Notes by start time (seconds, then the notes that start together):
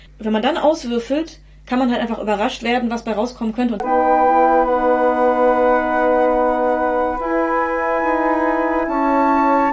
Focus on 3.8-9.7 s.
3.80 B3 D#4 B4 G5
4.26 E4
4.65 D#4 F#5
7.18 E4 G#5
8.03 D#4
8.87 C#4 C#5 A5